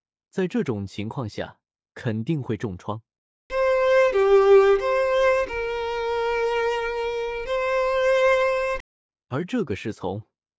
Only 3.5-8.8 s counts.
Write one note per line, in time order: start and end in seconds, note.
3.50 4.12 C5
4.12 4.79 G4
4.79 5.46 C5
5.48 7.46 A#4
7.46 8.79 C5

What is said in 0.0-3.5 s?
在这种情况下肯定会重创。